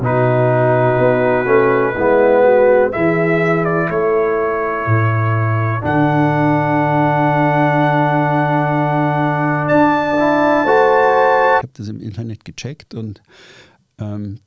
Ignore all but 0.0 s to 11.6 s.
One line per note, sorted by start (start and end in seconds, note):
0.00 0.97 B2
0.00 1.45 D#4
0.00 1.94 F#4
0.00 2.92 B4
0.99 1.45 B3
1.45 1.94 A3
1.45 1.94 C#4
1.94 2.93 G#3
1.94 2.92 B3
1.94 2.43 E4
2.43 2.91 F#4
2.92 3.89 E3
2.92 5.81 E4
2.92 3.87 G#4
2.92 3.64 E5
3.64 3.89 D5
3.87 4.86 A3
3.87 9.67 A4
3.87 5.83 C#5
4.86 5.82 A2
5.81 9.71 D3
5.81 10.16 D4
5.81 9.68 F#5
9.67 10.64 D4
9.67 10.64 D5
9.67 11.61 A5
10.19 10.66 E4
10.64 11.61 A3
10.64 11.61 F#4
10.64 11.61 C5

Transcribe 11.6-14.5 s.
habe das im Internet gecheckt und ähm,